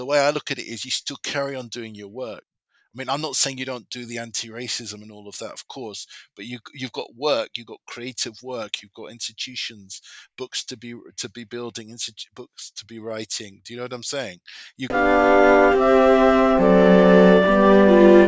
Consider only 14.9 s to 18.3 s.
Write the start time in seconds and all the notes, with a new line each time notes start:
14.90 B3 D4 G4 F5
15.72 C4
15.79 E5
16.58 F#3 A4 D5
17.45 G3 B3 G4
17.87 F4